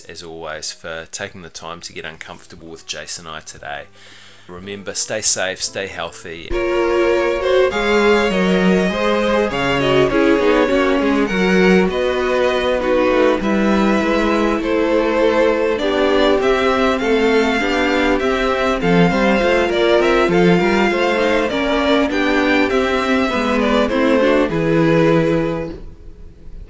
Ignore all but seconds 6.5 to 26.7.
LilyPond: <<
  \new Staff \with { instrumentName = "violin" } { \time 4/4 \tempo 4 = 100 cis''2 f''4 dis''4~ | dis''4 f''8 dis''8 cis''2 | fis''4 dis''4. b'4 e''8~ | e''4. c''2 d''8~ |
d''8 e''4 f''2 e''8~ | e''8 f''4. d''8 e''8 f''4~ | f''4 d''4 g''4 e''4~ | e''8 d''8 c''4 b'2 | }
  \new Staff \with { instrumentName = "violin" } { \time 4/4 ais'4. c''8 cis''2 | c''4 cis''4 gis'4 fis'8 gis'8 | ais'4 b'4. fis'4 b'8~ | b'4. a'2 g'8~ |
g'4. a'4 g'4.~ | g'8 a'8 c''4 ais'4 a'8 ais'8 | c''4 ais'4 g'2 | b'4 e'8 fis'8 gis'2 | }
  \new Staff \with { instrumentName = "viola" } { \time 4/4 f'4. fis'8 gis'4 ais'4 | gis'4. fis'8 e'8 dis'8 cis'4 | fis'2~ fis'8 dis'4 e'8~ | e'2.~ e'8 d'8~ |
d'8 c'2 d'4 c'8~ | c'4. f'2~ f'8~ | f'8 dis'8 cis'4 d'4 c'4 | b4 c'8 d'8 e'2 | }
  \new Staff \with { instrumentName = "cello" } { \time 4/4 ais2 gis4 fis4 | gis4 cis4 cis'8 b8 ais8 gis8 | fis4 b2 a8 g8~ | g8 gis4 a2 b8~ |
b8 c'4 a4 b4 c'8~ | c'8 f8 g8 a8 ais8 c'8 f8 g8 | a4 ais4 b4 c'4 | gis4 a4 e2 | }
>>